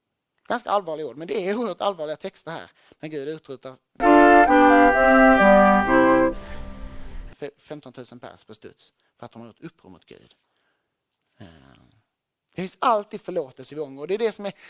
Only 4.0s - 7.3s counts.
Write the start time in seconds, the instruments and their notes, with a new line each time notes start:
4.00 bassoon D4, clarinet F4, oboe A4, flute F5
4.45 bassoon B3, clarinet D4, oboe G4, flute G5
4.69 flute F5
4.92 clarinet C4, bassoon C4, flute E5
5.37 bassoon G3, clarinet B3, flute D5
5.84 bassoon C3, clarinet E4, flute C5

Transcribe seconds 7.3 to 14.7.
15 000 pers på studs för att de har gjort uppror mot Gud. Ehm. Det finns alltid förlåtelse igång och det är det som är,